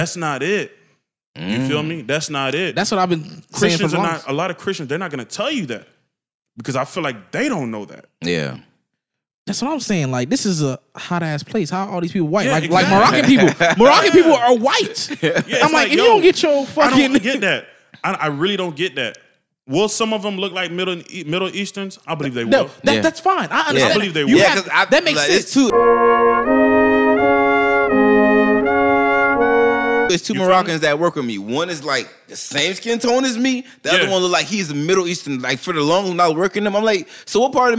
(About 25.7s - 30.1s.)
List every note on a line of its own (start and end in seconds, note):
25.70 26.45 A#3
25.70 26.43 F4
25.70 26.43 A#4
25.70 26.44 C#5
26.44 27.18 C4
26.44 27.17 D#4
26.44 29.38 G#4
26.44 27.16 D#5
27.16 27.90 C#4
27.16 27.88 F5
27.88 28.65 G#3
27.88 28.61 C4
27.88 28.61 D#5
28.61 29.34 C#4
28.61 30.09 C#4
28.61 29.38 F5
29.35 30.08 A#3
29.35 30.09 A#4
29.35 30.09 F#5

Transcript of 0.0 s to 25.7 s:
that's not it. You feel mm. me? That's not it. That's what I've been saying for Christians are not a lot of Christians, they're not gonna tell you that. Because I feel like they don't know that. Yeah. That's what I'm saying. Like this is a hot ass place. How are all these people white? Yeah, like like. Moroccan people. Moroccan people are white. Yeah, I'm like, if you don't get your fucking I don't get that. I, I really don't get that. Will some of them look like Middle Middle Easterns? I believe they will. No, that, Yeah. that's fine. I understand. I believe they will. Yeah, because that makes like, sense. It's two.